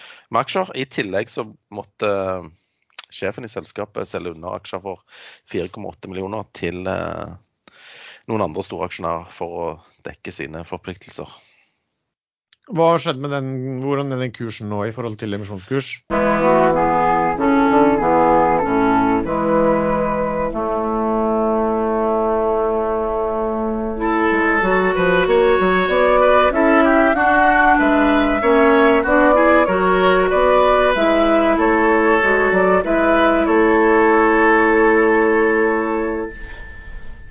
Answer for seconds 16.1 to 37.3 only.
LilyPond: <<
  \new Staff \with { instrumentName = "flute" } { \time 4/4 \tempo 4 = 95 e'8 fis'8 gis'4 a'4 gis'4 | a'4 b'2 cis''4~ | cis''1~ | cis''2.~ cis''8 d''8~ |
d''8 e''4 fis''4 e''4.~ | e''8 d''4 cis''4 d''4 e''8~ | e''8 cis''4. d''8 e''4 cis''8~ | cis''1 | }
  \new Staff \with { instrumentName = "oboe" } { \time 4/4 b4 e'2.~ | e'1~ | e'1~ | e'8 a'4. b'8 cis''4. |
b'8 a'8 g'8 fis'4 b'4 cis''8~ | cis''8 fis'8 gis'8 ais'4 b'4.~ | b'8 a'2 b'4 a'8~ | a'1 | }
  \new Staff \with { instrumentName = "clarinet" } { \time 4/4 gis8 a8 b4 cis'4 b4 | cis'4 gis2 a4~ | a1~ | a8 e'4 fis'2~ fis'8~ |
fis'8 e'4 d'2 cis'8~ | cis'8 d'8 e'8 fis'2 e'8~ | e'4. fis'4 e'4.~ | e'1 | }
  \new Staff \with { instrumentName = "bassoon" } { \time 4/4 e2 cis8 d8 e4 | a,4 e2 a4~ | a1~ | a4 gis8 fis8 f8 ais8 fis8 b8~ |
b8 cis'4 d'4 gis4 ais8~ | ais8 b4 fis4 b4 gis8~ | gis8 a4 gis8 fis8 gis4 a8~ | a1 | }
>>